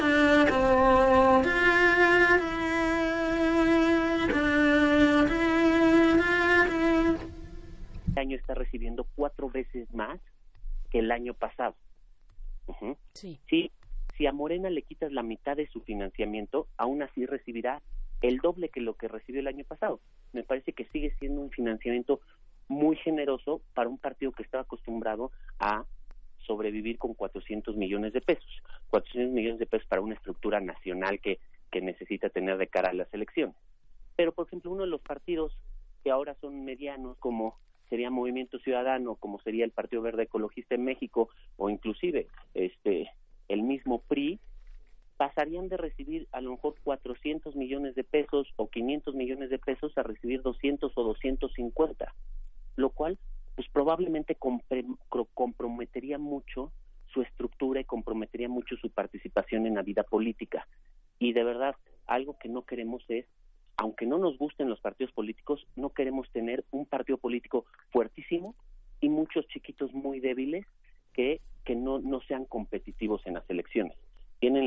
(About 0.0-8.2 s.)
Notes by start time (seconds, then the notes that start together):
0.00 D4
0.49 C4
1.44 F4
2.38 E4
4.32 D4
5.28 E4
6.19 F4
6.67 E4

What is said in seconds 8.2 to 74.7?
año está recibiendo cuatro veces más que el año pasado. sí. sí. Si a Morena le quitas la mitad de su financiamiento, aún así recibirá el doble que lo que recibió el año pasado. Me parece que sigue siendo un financiamiento muy generoso para un partido que estaba acostumbrado a sobrevivir con 400 millones de pesos. 400 millones de pesos para una estructura nacional que, que necesita tener de cara a las elecciones. Pero, por ejemplo, uno de los partidos que ahora son medianos, como sería Movimiento Ciudadano, como sería el Partido Verde Ecologista en México, o inclusive este el mismo PRI, pasarían de recibir a lo mejor 400 millones de pesos o 500 millones de pesos a recibir 200 o 250, lo cual pues probablemente comprometería mucho su estructura y comprometería mucho su participación en la vida política. Y de verdad, algo que no queremos es, aunque no nos gusten los partidos políticos, no queremos tener un partido político fuertísimo y muchos chiquitos muy débiles que, que no, no sean competitivos en las elecciones. Tienen